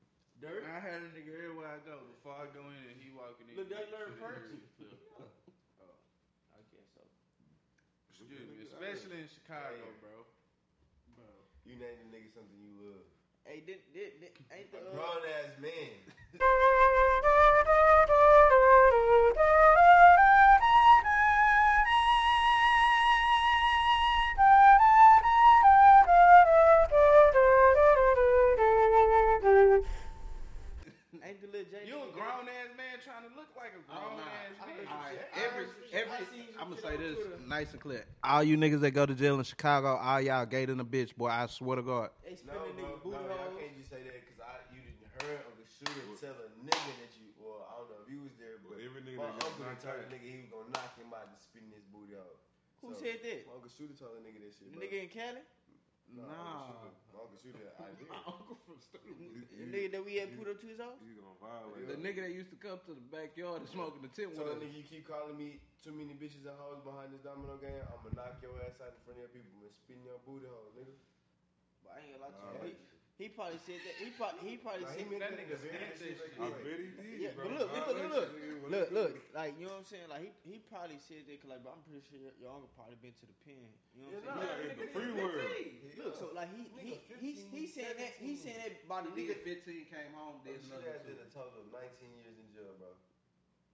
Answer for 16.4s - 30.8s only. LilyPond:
\new Staff \with { instrumentName = "flute" } { \time 4/4 \tempo 4 = 143 c''2 d''4 dis''4 | d''4 c''4 ais'4 dis''4 | f''4 g''4 ais''4 gis''4~ | gis''4 ais''2.~ |
ais''2. g''4 | a''4 ais''4 g''4 f''4 | e''4 d''4 c''4 d''8 c''8 | b'4 a'2 g'4 | }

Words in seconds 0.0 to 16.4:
Dirt. I had a nigga everywhere I go. Before I go in and he walking in. Look, Dirk learn perks? yeah. Oh, I guess so. Excuse me, especially in Chicago, Hey. bro. Bro. You name the nigga something you love. Hey, did, did, did, ain't the A uh, grown ass man.